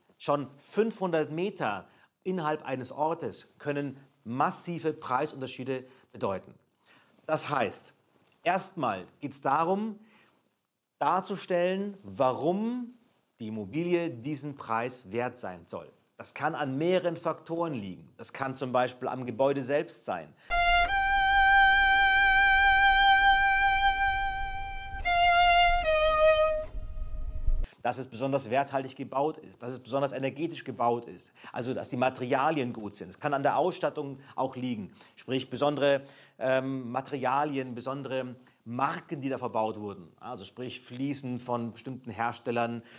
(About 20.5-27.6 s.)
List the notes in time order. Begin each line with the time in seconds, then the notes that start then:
20.50 F5
20.87 G5
25.04 F5
25.83 D#5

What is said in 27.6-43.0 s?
dass es besonders werthaltig gebaut ist, dass es besonders energetisch gebaut ist, also dass die Materialien gut sind. Es kann an der Ausstattung auch liegen, sprich besondere ähm, Materialien, besondere Marken, die da verbaut wurden. Also sprich Fliesen von bestimmten Herstellern,